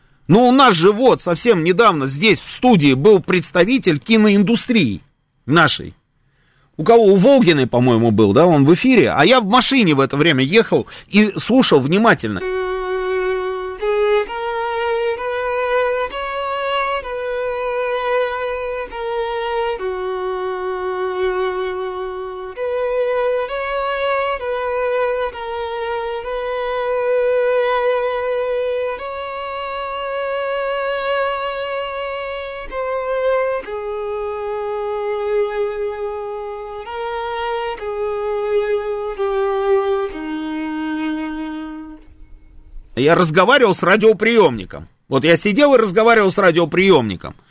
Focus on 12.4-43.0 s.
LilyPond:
\new Staff \with { instrumentName = "violin" } { \time 4/4 \tempo 4 = 65 fis'4. gis'8 ais'4 b'4 | cis''4 b'2 ais'4 | fis'2. b'4 | cis''4 b'4 ais'4 b'4~ |
b'2 cis''2~ | cis''2 c''4 gis'4~ | gis'2~ gis'8 ais'4 gis'8~ | gis'4 g'4 dis'2 | }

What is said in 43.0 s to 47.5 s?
Я разговаривал с радиоприемником. Вот я сидел и разговаривал с радиоприемником.